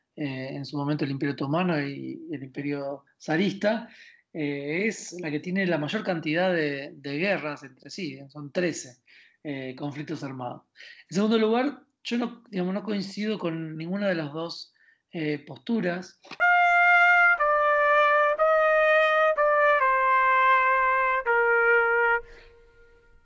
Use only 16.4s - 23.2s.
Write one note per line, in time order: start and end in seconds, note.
16.40 17.37 F5
17.38 18.35 D5
18.38 19.34 D#5
19.36 19.80 D5
19.80 21.25 C5
21.25 22.22 A#4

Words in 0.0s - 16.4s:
en su momento el Imperio Otomano y, el Imperio Zarista, es la que tiene la mayor cantidad de, guerras entre sí, son 13. Eh, conflictos armados. En segundo lugar, yo no, no coincido con ninguna de las dos eh, posturas.